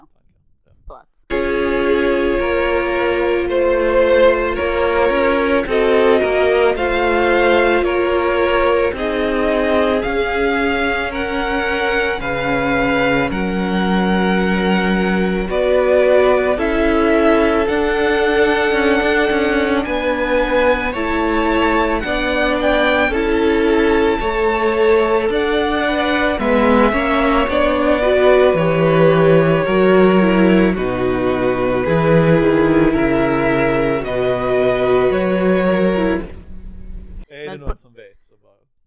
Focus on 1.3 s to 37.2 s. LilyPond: <<
  \new Staff \with { instrumentName = "violin" } { \time 4/4 \tempo 4 = 55 cis''2 c''4 cis''4 | dis''4 f''4 cis''4 dis''4 | f''4 fis''4 f''4 fis''4~ | fis''4 d''4 e''4 fis''4~ |
fis''4 gis''4 a''4 fis''8 g''8 | a''2 fis''4 e''4 | d''4 cis''2 b'4~ | b'4 e''4 dis''4 cis''4 | }
  \new Staff \with { instrumentName = "violin" } { \time 4/4 gis'4 ais'4 c''4 ais'4 | a'8 ais'8 c''4 ais'4 gis'4~ | gis'4 ais'4 b'4 ais'4~ | ais'4 b'4 a'2~ |
a'4 b'4 cis''4 d''4 | a'4 cis''4 d''4 b'8 cis''8~ | cis''8 b'4. ais'4 fis'4 | gis'4 ais'4 b'4. ais'8 | }
  \new Staff \with { instrumentName = "viola" } { \time 4/4 f'1 | fis'4 f'2 dis'4 | cis'1~ | cis'4 fis'4 e'4 d'4~ |
d'2 e'4 d'4 | e'4 a'4. b'8 b8 cis'8 | d'8 fis'8 g'4 fis'8 e'8 dis'4 | e'2 fis'4.~ fis'16 e'16 | }
  \new Staff \with { instrumentName = "cello" } { \time 4/4 cis'4 ais4 a4 ais8 cis'8 | c'8 ais8 a4 ais4 c'4 | cis'2 cis4 fis4~ | fis4 b4 cis'4 d'4 |
cis'16 d'16 cis'8 b4 a4 b4 | cis'4 a4 d'4 gis8 ais8 | b4 e4 fis4 b,4 | e8 dis8 cis4 b,4 fis4 | }
>>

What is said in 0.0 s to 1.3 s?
tankar. Ja. Att.